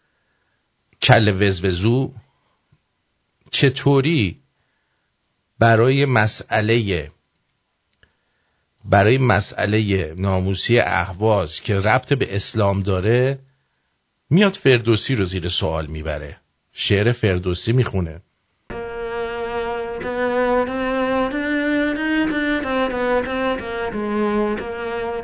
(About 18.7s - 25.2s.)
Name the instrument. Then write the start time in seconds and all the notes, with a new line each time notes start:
cello
18.70 A#3
20.03 B3
20.67 C4
21.31 D4
21.96 D#4
22.30 D4
22.63 C4
22.91 B3
23.25 C4
23.59 A#3
23.92 G#3
24.59 A#3